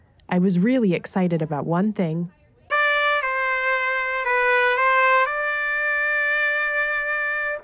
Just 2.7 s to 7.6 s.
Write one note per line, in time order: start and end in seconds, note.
2.70 3.21 D5
3.21 4.25 C5
4.25 4.77 B4
4.77 5.26 C5
5.26 7.58 D5